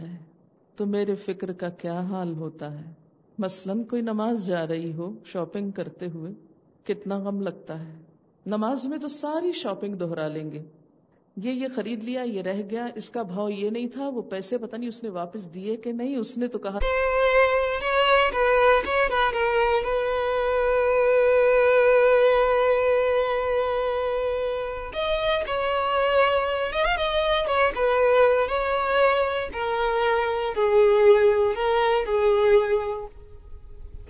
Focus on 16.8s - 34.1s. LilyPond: \new Staff \with { instrumentName = "violin" } { \time 4/4 \tempo 4 = 118 c''2 cis''4 b'4 | cis''8 b'8 ais'4 b'2~ | b'1~ | b'1 |
dis''4 cis''2~ cis''8 dis''16 f''16 | dis''4 cis''8 b'4. cis''4~ | cis''4 ais'2 gis'4~ | gis'4 ais'4 gis'2 | }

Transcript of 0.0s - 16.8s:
ہے تو میرے فکر کا کیا حال ہوتا ہے؟ مثلاً کوئی نماز جا رہی ہو شاپنگ کرتے ہوئے، کتنا غم لگتا ہے؟ نماز میں تو ساری شاپنگ دوہرا لیں گے۔ یہ یہ خرید لیا، یہ رہ گیا، اس کا بھاؤ یہ نہیں تھا، وہ پیسے پتہ نہیں اس نے واپس دیے کہ نہیں، اس نے تو کہا